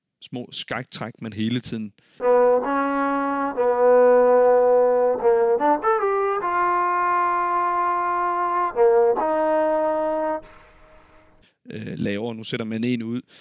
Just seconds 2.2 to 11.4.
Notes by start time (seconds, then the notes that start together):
2.20 B3
2.64 C#4
3.55 B3
5.21 A#3
5.58 D4
5.83 A4
5.99 G4
6.41 F4
8.74 A#3
9.19 D#4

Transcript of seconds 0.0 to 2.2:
små skaktræk, man hele tiden